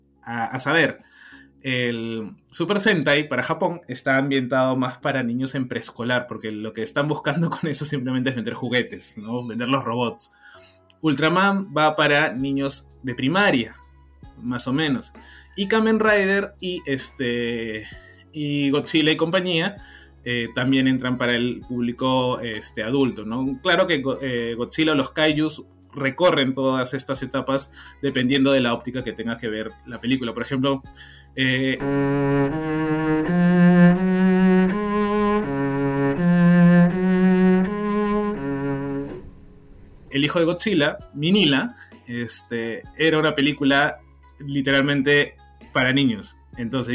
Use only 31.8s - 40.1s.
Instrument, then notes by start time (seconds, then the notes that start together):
cello
31.80 C#3
32.51 D#3
33.28 F3
33.96 F#3
34.71 G#3
35.43 C#3
36.16 F3
36.92 F#3
37.66 G#3
38.35 C#3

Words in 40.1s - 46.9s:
El hijo de Godzilla, Minila, este, era una película literalmente para niños. Entonces